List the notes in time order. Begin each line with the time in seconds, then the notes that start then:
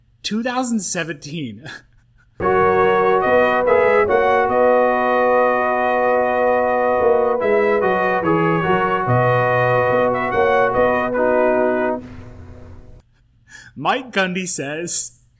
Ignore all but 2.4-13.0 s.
2.40 F#3 F#4 A#4 C#5
3.21 B3 B4 D#5
3.66 A#3 G#4 E5
3.84 G#3
4.05 A#3 F#4 C#5 F#5
4.48 B3 B4 D#5
7.00 A#3
7.39 G#3 E4 E5
7.81 F#3 F#4 D#5
8.21 E3 G#4 C#5
8.61 F#3 F#4 A#4
9.05 B2 B4 D#5
9.90 B3
10.13 E5
10.31 A#3 C#5 F#5
10.72 B3 B4 D#5
11.12 D#4 F#4 B4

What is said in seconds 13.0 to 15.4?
Mike Gundy says,